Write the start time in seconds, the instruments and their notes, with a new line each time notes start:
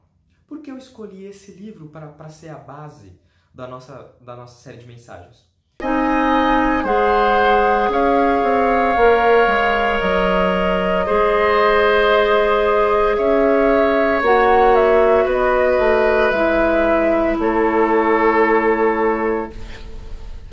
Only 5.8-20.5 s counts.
5.80 bassoon C4, clarinet D#4, oboe D#5, flute G#5
6.83 bassoon G#3, clarinet G#4, oboe C5, flute F#5
7.88 bassoon C#4, oboe C#5, flute F5
8.42 bassoon C4
8.96 bassoon A#3, clarinet A#4
9.46 bassoon G#3
9.99 bassoon F#3, flute D#5
11.06 bassoon G#3, clarinet G#4, oboe C5
13.16 bassoon C#4, oboe C#5, flute E5
14.22 bassoon A#3, clarinet F#4, flute F#5
14.75 flute E5
15.25 bassoon B3, oboe B4, flute D#5
15.78 bassoon A3
16.30 bassoon G#3, clarinet E4, flute E5
17.38 bassoon A3, oboe A4, flute C#5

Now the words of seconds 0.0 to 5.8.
Por que eu escolhi esse livro para, para ser a base da nossa, da nossa série de mensagens?